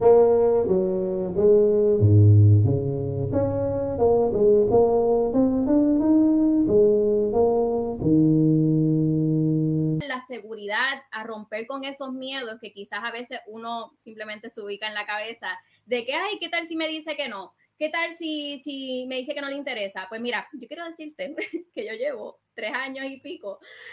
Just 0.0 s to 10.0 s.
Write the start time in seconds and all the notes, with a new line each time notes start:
0.00 A#3
0.67 F#3
1.36 G#3
1.99 G#2
2.65 C#3
3.32 C#4
3.98 A#3
4.33 G#3
4.70 A#3
5.33 C4
5.66 D4
5.99 D#4
6.67 G#3
7.32 A#3
8.01 D#3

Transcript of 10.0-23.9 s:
la seguridad a romper con esos miedos que quizás a veces uno simplemente se ubica en la cabeza de que, ay, ¿qué tal si me dice que no? ¿Qué tal si, si me dice que no le interesa? Pues mira, yo quiero decirte que yo llevo tres años y pico